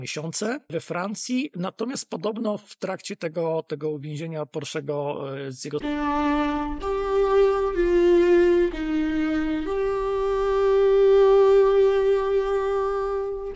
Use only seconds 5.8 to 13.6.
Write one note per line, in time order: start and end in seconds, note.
5.82 6.79 D4
6.81 7.74 G4
7.74 8.71 F4
8.73 9.66 D#4
9.66 13.53 G4